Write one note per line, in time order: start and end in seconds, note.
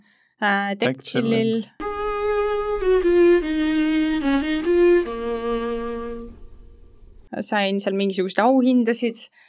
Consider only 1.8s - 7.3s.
1.80 2.81 G#4
2.81 3.01 F#4
3.02 3.41 F4
3.41 4.21 D#4
4.21 4.41 C#4
4.41 4.62 D#4
4.64 5.05 F4
5.05 6.27 A#3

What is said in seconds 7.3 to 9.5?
sain seal mingisuguseid auhindasid,